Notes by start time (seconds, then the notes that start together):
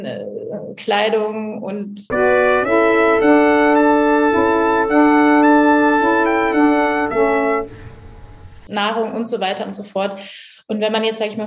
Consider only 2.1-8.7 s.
2.10 B3 F#4 B4 D5
2.62 C#4 E4 A4 E5
3.20 D4 F#5
3.75 A5
4.30 C#4 E4
4.88 D4 F#5
5.43 A5
5.99 C#4 E4
6.25 G5
6.52 D4 F#5
7.10 A3 C#4 E5